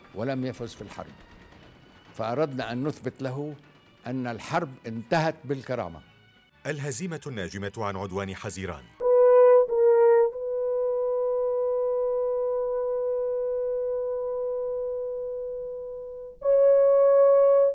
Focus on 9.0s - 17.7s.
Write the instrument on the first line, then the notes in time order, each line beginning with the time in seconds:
horn
9.00 B4
9.68 A#4
10.32 B4
16.41 C#5